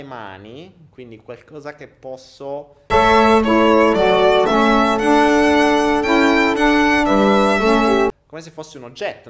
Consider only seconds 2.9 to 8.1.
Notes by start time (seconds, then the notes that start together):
2.90 A3 A4 C#5 E5
3.43 E4 A4 C#5
3.93 F#3 F#4 D5
4.46 A3 C#4 E5
4.98 D4 F#5
6.02 C#4 E4 G5
6.54 D4 F#5
7.05 G3 B4 E5
7.59 A3 C#4 A4
7.86 G4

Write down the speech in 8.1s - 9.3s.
come se fosse un oggetto,